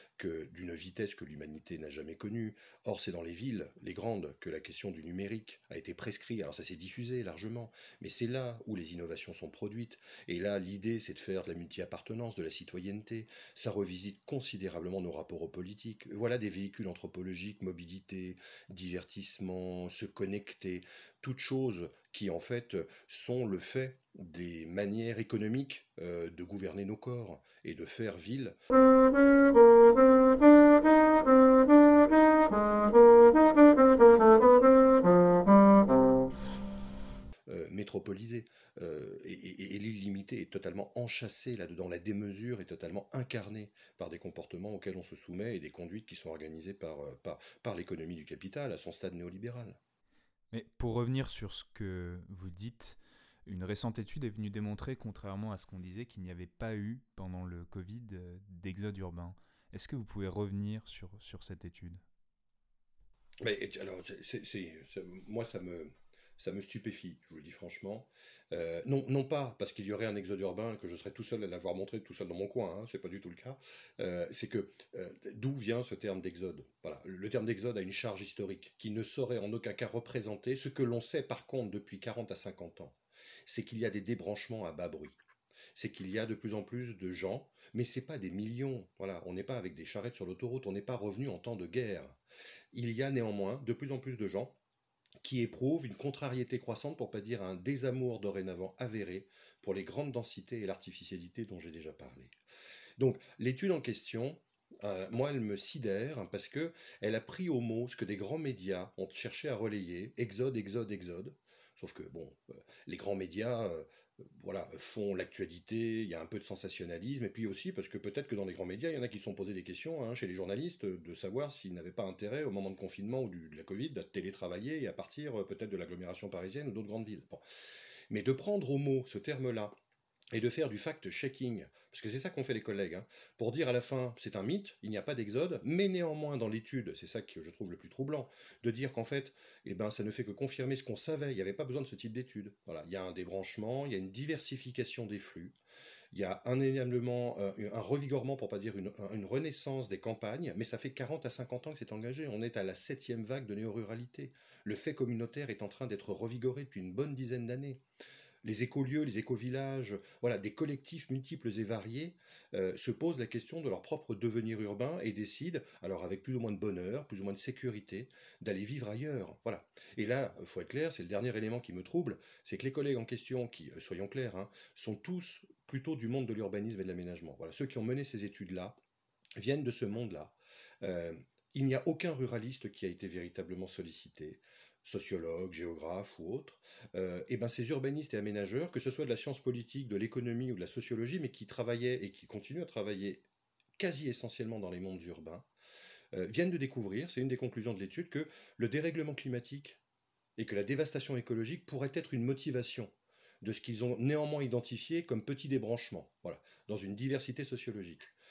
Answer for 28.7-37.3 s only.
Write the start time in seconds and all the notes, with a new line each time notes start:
28.70 C4
29.12 C#4
29.53 A#3
29.94 C4
30.40 D4
30.82 D#4
31.24 C4
31.67 D4
32.09 D#4
32.50 G#3
32.92 A#3
33.33 D#4
33.55 D4
33.75 C4
33.98 A#3
34.18 A3
34.39 B3
34.60 C4
35.02 F3
35.45 G3
35.86 C3